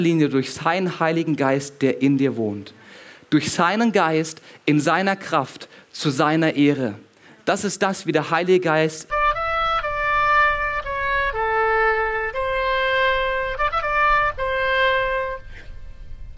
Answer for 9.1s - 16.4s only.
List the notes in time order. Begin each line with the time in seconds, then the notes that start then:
9.10 D5
9.34 E5
9.82 D5
10.84 C#5
11.33 A4
12.33 C5
13.58 D5
13.72 E5
13.82 D5
14.37 C5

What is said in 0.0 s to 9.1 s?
Linie durch seinen Heiligen Geist, der in dir wohnt. Durch seinen Geist in seiner Kraft zu seiner Ehre. Das ist das, wie der Heilige Geist